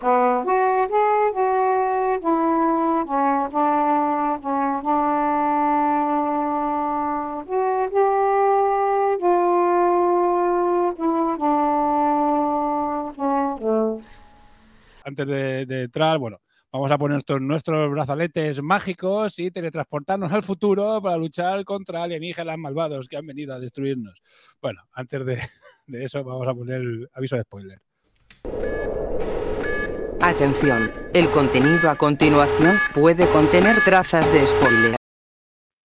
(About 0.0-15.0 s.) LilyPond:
\new Staff \with { instrumentName = "saxophone" } { \time 4/4 \tempo 4 = 137 b4 fis'4 gis'4 fis'4~ | fis'4 e'2 cis'4 | d'2 cis'4 d'4~ | d'1~ |
d'4 fis'4 g'2~ | g'4 f'2.~ | f'4 e'4 d'2~ | d'2 cis'4 a4 | }